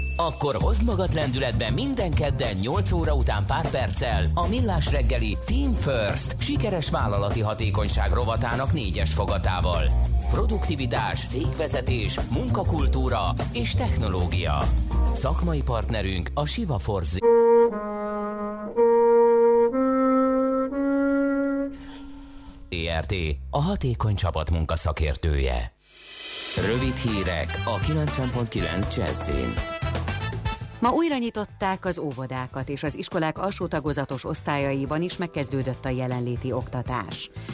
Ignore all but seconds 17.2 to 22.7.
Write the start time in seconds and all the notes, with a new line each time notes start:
17.20 A#3
17.69 G#3
18.75 A#3
19.70 C4
20.69 C#4